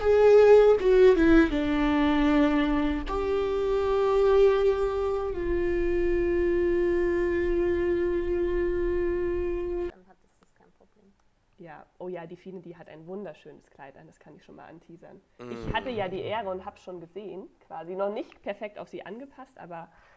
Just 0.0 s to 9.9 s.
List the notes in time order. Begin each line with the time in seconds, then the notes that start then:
0.00 G#4
0.80 F#4
1.15 E4
1.50 D4
3.08 G4
5.33 F4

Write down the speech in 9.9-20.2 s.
anhat, ist das kein Problem. Ja, oh ja, die Fine, die hat ein wunderschönes Kleid an, das kann ich schon mal anteasern. Ich hatte ja die Ehre und habe schon gesehen, quasi noch nicht perfekt auf sie angepasst, aber